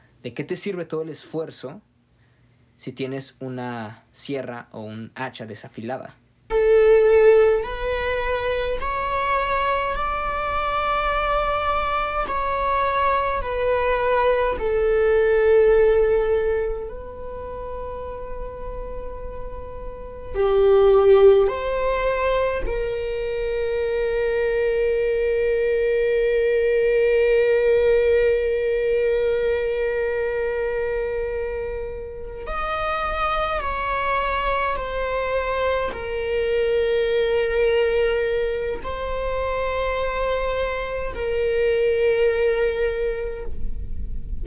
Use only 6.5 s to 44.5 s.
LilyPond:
\new Staff \with { instrumentName = "viola" } { \time 4/4 \tempo 4 = 52 a'4 b'4 cis''4 d''4~ | d''4 cis''4 b'4 a'4~ | a'4 b'2. | g'4 c''4 ais'2~ |
ais'1~ | ais'2~ ais'8 dis''4 cis''8~ | cis''8 c''4 ais'2~ ais'8 | c''2 ais'2 | }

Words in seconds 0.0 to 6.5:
¿De qué te sirve todo el esfuerzo si tienes una sierra o un hacha desafilada.